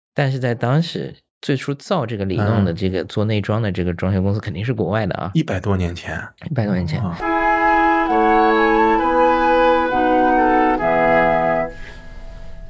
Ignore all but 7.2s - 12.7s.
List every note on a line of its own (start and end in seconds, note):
7.20 8.08 E4
7.20 9.91 E4
7.20 8.10 G#4
7.20 8.06 G#5
8.06 8.98 A3
8.06 8.98 C#5
8.06 8.51 F#5
8.56 8.77 G#5
8.77 8.98 A5
8.98 9.90 B3
8.98 10.32 B4
8.98 9.88 G#5
9.89 10.79 B2
9.89 10.79 D#4
9.89 10.78 F#5
10.37 10.78 A4
10.78 11.70 E3
10.78 11.68 B3
10.78 11.67 G#4
10.78 11.69 E5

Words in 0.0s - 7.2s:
但是在当时。最初造这个里弄的这个做内装的这个装修公司肯定是国外的啊，一百多年前，一百多年前